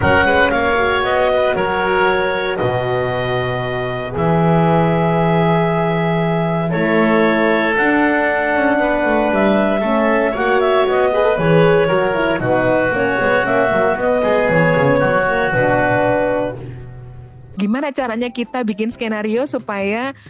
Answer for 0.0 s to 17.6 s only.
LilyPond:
<<
  \new Staff \with { instrumentName = "clarinet" } { \time 4/4 \tempo 4 = 116 fis''4 f''4 dis''4 cis''4~ | cis''4 dis''2. | e''1~ | e''4 cis''2 fis''4~ |
fis''2 e''2 | fis''8 e''8 dis''4 cis''2 | b'4 cis''4 e''4 dis''4 | cis''2 b'2 | }
  \new Staff \with { instrumentName = "oboe" } { \time 4/4 ais'8 b'8 cis''4. b'8 ais'4~ | ais'4 b'2.~ | b'1~ | b'4 a'2.~ |
a'4 b'2 a'4 | cis''4. b'4. ais'4 | fis'2.~ fis'8 gis'8~ | gis'4 fis'2. | }
  \new Staff \with { instrumentName = "horn" } { \time 4/4 cis'4. fis'2~ fis'8~ | fis'1 | gis'1~ | gis'4 e'2 d'4~ |
d'2. cis'4 | fis'4. gis'16 a'16 gis'4 fis'8 e'8 | dis'4 cis'8 b8 cis'8 ais8 b4~ | b4. ais8 d'2 | }
  \new Staff \with { instrumentName = "double bass" } { \time 4/4 fis8 gis8 ais4 b4 fis4~ | fis4 b,2. | e1~ | e4 a2 d'4~ |
d'8 cis'8 b8 a8 g4 a4 | ais4 b4 e4 fis4 | b,4 ais8 gis8 ais8 fis8 b8 gis8 | e8 cis8 fis4 b,2 | }
>>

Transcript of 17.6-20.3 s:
gimana caranya kita bikin skenario supaya